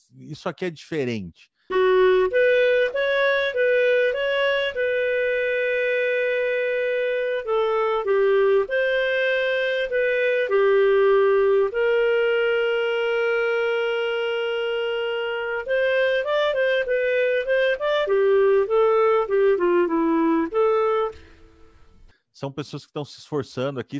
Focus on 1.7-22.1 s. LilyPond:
\new Staff \with { instrumentName = "clarinet" } { \time 4/4 \tempo 4 = 99 fis'4 b'4 cis''4 b'4 | cis''4 b'2.~ | b'4. a'4 g'4 c''8~ | c''4. b'4 g'4.~ |
g'8 ais'2.~ ais'8~ | ais'2. c''4 | d''8 c''8 b'4 c''8 d''8 g'4 | a'4 g'8 f'8 e'4 a'4 | }